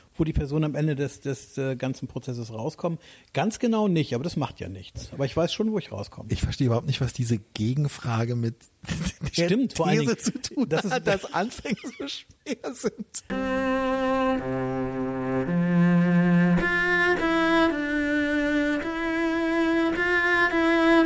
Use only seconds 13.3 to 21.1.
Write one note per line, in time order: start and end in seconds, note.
13.30 14.39 C4
14.39 15.46 C3
15.46 16.57 F3
16.60 17.16 F4
17.19 17.70 E4
17.70 18.81 D4
18.83 19.94 E4
19.96 20.50 F4
20.50 21.06 E4